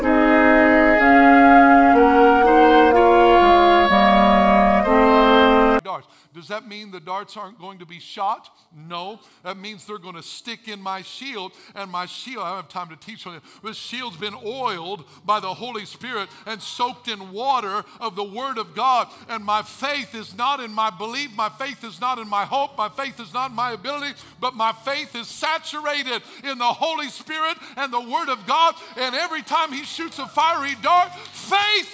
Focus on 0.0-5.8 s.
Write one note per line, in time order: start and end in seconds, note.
0.00 0.97 C4
0.00 0.97 D#4
0.00 1.96 G#4
0.00 0.99 D#5
0.98 1.92 C#4
0.98 2.43 C#4
0.98 1.96 F5
1.92 3.37 A#3
1.92 2.45 A#4
1.92 2.91 F#5
2.43 2.92 D#4
2.43 2.94 C5
2.91 3.88 F4
2.91 4.83 C#5
2.91 3.88 F5
3.41 3.89 G#3
3.88 4.84 G3
3.88 4.85 A#3
3.88 5.79 D#5
4.83 5.79 A3
4.83 5.79 C4
4.83 5.79 C5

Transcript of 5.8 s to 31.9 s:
darts. Does that mean the darts aren't going to be shot? No. That means they're going to stick in my shield, and my shield, I don't have time to teach on it, but shield's been oiled by the Holy Spirit and soaked in water of the Word of God. And my faith is not in my belief, my faith is not in my hope, my faith is not in my ability, but my faith is saturated in the Holy Spirit and the Word of God. And every time He shoots a fiery dart, faith